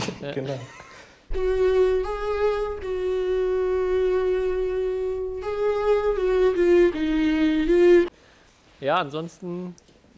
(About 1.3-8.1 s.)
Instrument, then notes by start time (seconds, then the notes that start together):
viola
1.34 F#4
2.04 G#4
2.82 F#4
5.42 G#4
6.16 F#4
6.54 F4
6.93 D#4
7.67 F4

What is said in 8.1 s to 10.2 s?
Ja, ansonsten,